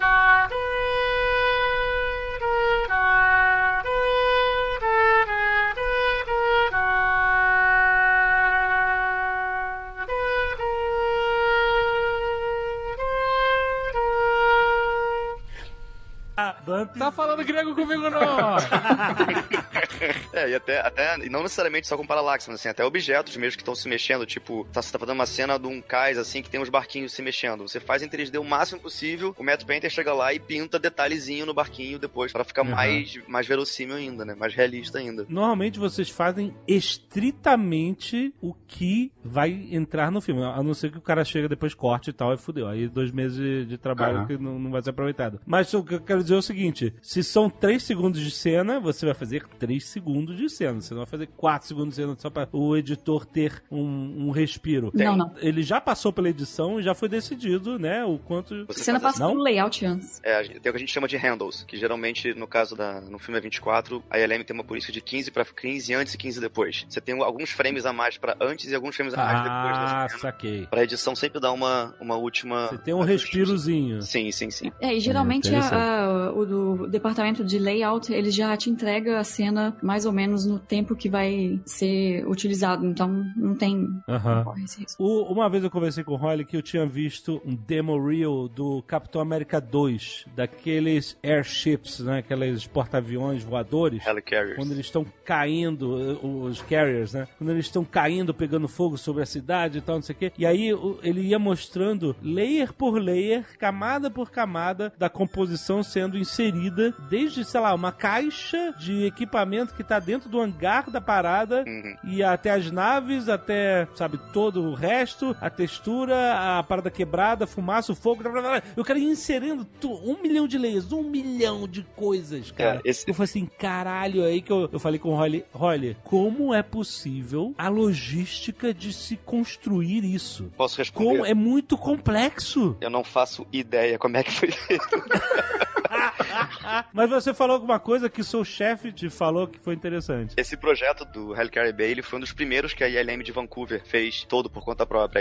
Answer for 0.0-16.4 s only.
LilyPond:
\new Staff \with { instrumentName = "oboe" } { \time 4/4 \tempo 4 = 125 fis'4 b'2.~ | b'4 ais'4 fis'2 | b'2 a'4 gis'4 | b'4 ais'4 fis'2~ |
fis'1~ | fis'4 b'4 ais'2~ | ais'2. c''4~ | c''4 ais'2. | }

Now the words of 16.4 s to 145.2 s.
Tá falando grego comigo, não? É, e até, até, e não necessariamente só com paralaxe, mas assim, até objetos mesmo que estão se mexendo, tipo, tá, você tá fazendo uma cena de um cais, assim, que tem uns barquinhos se mexendo. Você faz em 3D o máximo possível, o Matte Painter chega lá e pinta detalhezinho no barquinho depois, pra ficar Uhum. mais, mais verossímil ainda, né? Mais realista ainda. Normalmente vocês fazem estritamente o que vai entrar no filme. A não ser que o cara chega depois corte e tal e fudeu. Aí dois meses de, de trabalho Aham. que não, não vai ser aproveitado. Mas o que eu quero dizer é o seguinte: se são três segundos de cena, você vai fazer três segundos de cena. Você não vai fazer 4 segundos de cena só pra o editor ter um, um respiro. Não, não. Ele já passou pela edição e já foi decidido, né, o quanto... Você Cena passa Não? pelo layout antes. É, tem o que a gente chama de handles, que geralmente, no caso da, no filme é 24, a ILM tem uma política de 15 pra 15 antes e 15 depois. Você tem alguns frames a mais pra antes e alguns frames a mais depois Ah, da cena. saquei. Pra edição sempre dar uma, uma última... Você tem um respirozinho. Sim, sim, sim. É, e geralmente Hum, a- a- o do departamento de layout, ele já te entrega a cena mais ou menos no tempo que vai ser utilizado. Então, não tem... Esse risco. O- uma vez eu conversei com o Holly que eu tinha visto um demo reel do Capitão América 2, daqueles airships, né? Aqueles porta-aviões voadores. Helicarriers. Quando eles estão caindo, eh, os carriers, né? Quando eles estão caindo, pegando fogo sobre a cidade e tal, não sei o quê. E aí ele ia mostrando layer por layer, camada por camada, da composição sendo inserida, desde, sei lá, uma caixa de equipamento que tá dentro do hangar da parada Uhum. e até as naves, até, sabe, todo o resto, a textura, a parada quebrada, a fumaça, o fogo, blá, blá, blá. eu quero ir inserindo um milhão de layers, um milhão de coisas, cara. É, esse- Eu falei assim, caralho, aí que eu, eu falei com o Holly, Holly, como é possível a logística de se construir isso? Posso responder? Como é muito complexo. Eu não faço ideia como é que foi feito. Mas você falou alguma coisa que seu chefe te falou que foi interessante. Esse projeto do Helicarrier Bay, ele foi um dos primeiros que a ILM de Vancouver fez todo por conta própria.